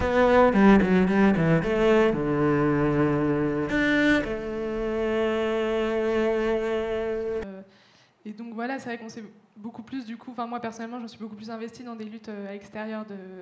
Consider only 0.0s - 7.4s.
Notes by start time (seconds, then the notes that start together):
0.00 B3
0.53 G3
0.82 F#3
1.08 G3
1.36 E3
1.62 A3
2.13 D3
3.69 D4
4.24 A3